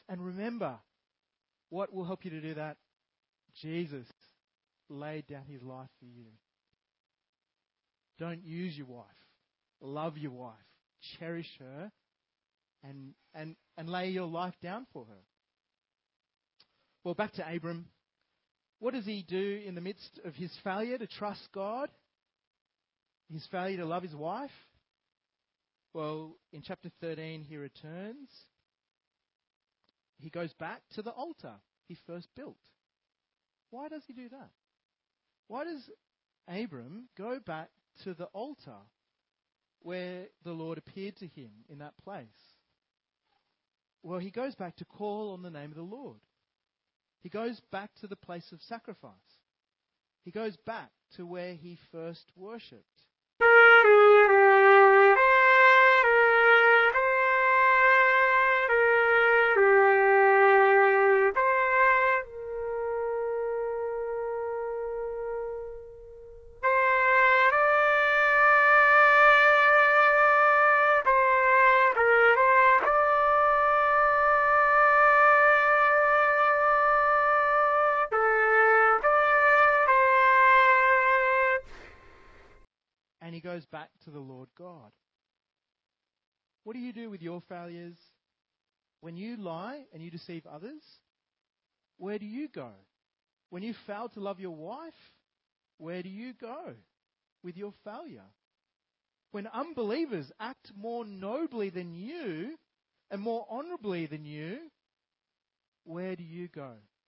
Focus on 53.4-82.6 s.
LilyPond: \new Staff \with { instrumentName = "trumpet" } { \time 4/4 \tempo 4 = 68 ais'8 gis'8 g'4 c''4 ais'4 | c''2 ais'4 g'4~ | g'4 c''4 ais'2~ | ais'2. c''4 |
d''1 | c''4 ais'8 c''8 d''2~ | d''1 | a'4 d''4 c''2 | }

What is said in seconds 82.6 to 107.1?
And he goes back to the Lord God. What do you do with your failures? When you lie and you deceive others, where do you go? When you fail to love your wife, where do you go? with your failure? When unbelievers act more nobly than you and more honorably than you, where do you go